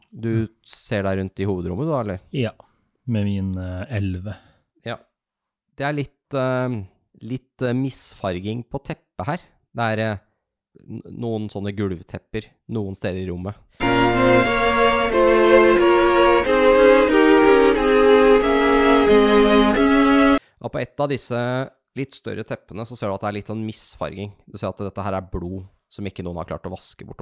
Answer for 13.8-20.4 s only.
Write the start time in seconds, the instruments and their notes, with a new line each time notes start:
13.80 cello A#2, viola C#4, violin A#4 F5
14.13 viola C4, violin C5
14.45 cello A#3, viola A#3, violin C#5
15.09 cello A3, viola F4, violin C5
15.78 cello A#3, violin A#4 C#5
16.43 cello C4, viola D#4, violin G#4 C5
16.75 cello C#4
17.08 cello D#4, violin G4 A#4
17.45 cello C#4
17.74 cello C4, violin G#4
18.40 cello A#3, viola C#4, violin E5
19.07 cello G#3, viola C4, violin D#5
19.75 viola C#4, cello C#4, violin E5